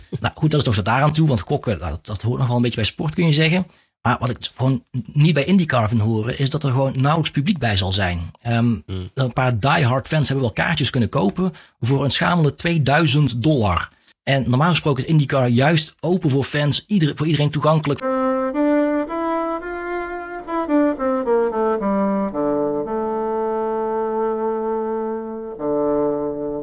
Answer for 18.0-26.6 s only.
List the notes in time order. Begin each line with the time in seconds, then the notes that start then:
18.00 C4
18.53 D4
19.07 E4
19.60 F4
20.46 E4
20.67 D4
20.98 C4
21.25 A#3
21.51 A3
21.79 G3
22.31 D3
22.84 A3
25.57 D3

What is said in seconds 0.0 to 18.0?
Nou goed, dat is toch daar aan toe, want kokken, nou, dat, dat hoort nog wel een beetje bij sport kun je zeggen. Maar wat ik gewoon niet bij IndyCar vind horen, is dat er gewoon nauwelijks publiek bij zal zijn. Um, Een paar diehard fans hebben wel kaartjes kunnen kopen voor een schamele 2000 dollar. En normaal gesproken is IndyCar juist open voor fans, voor iedereen toegankelijk.